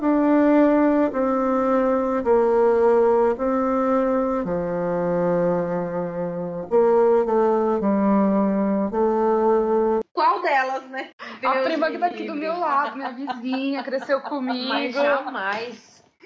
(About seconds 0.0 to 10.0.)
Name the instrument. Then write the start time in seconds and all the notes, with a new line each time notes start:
bassoon
0.00 D4
1.12 C4
2.24 A#3
3.37 C4
4.44 F3
6.70 A#3
7.25 A3
7.80 G3
8.90 A3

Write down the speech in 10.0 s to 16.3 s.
Qual delas, né? Deus a prima que tá aqui do meu lado, minha vizinha, cresceu comigo. Mas jamais.